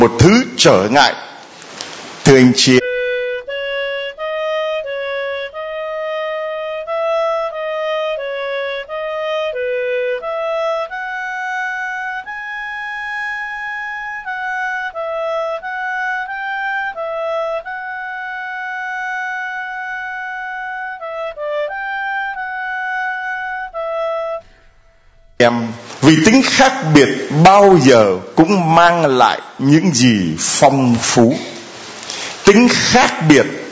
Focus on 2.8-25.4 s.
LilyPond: \new Staff \with { instrumentName = "clarinet" } { \time 4/4 \tempo 4 = 89 b'4 cis''4 dis''4 cis''4 | dis''2 e''4 dis''4 | cis''4 dis''4 b'4 e''4 | fis''2 gis''2~ |
gis''4 fis''4 e''4 fis''4 | g''4 e''4 fis''2~ | fis''2. e''8 d''8 | g''4 fis''2 e''4 | }